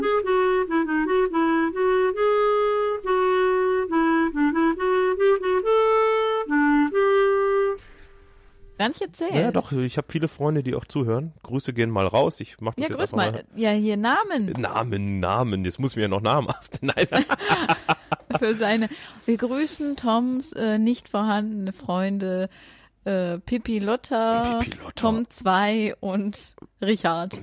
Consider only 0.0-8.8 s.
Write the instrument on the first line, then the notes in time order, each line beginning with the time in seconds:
clarinet
0.00 G#4
0.22 F#4
0.67 E4
0.85 D#4
1.05 F#4
1.30 E4
1.72 F#4
2.13 G#4
3.03 F#4
3.87 E4
4.31 D4
4.52 E4
4.76 F#4
5.16 G4
5.39 F#4
5.62 A4
6.46 D4
6.91 G4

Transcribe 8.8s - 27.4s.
gar nicht erzählt. Ja, doch, ich habe viele Freunde, die auch zuhören. Grüße gehen mal raus. Ich mach das Ja, grüß einfach mal. Ja, hier Namen Namen, Namen, jetzt muss mir ja noch Namen aus. Nein, für seine. Wir grüßen Toms äh, nicht vorhandene Freunde äh, Pippi Lotta, Pippi Lotta. Tom 2 und Richard.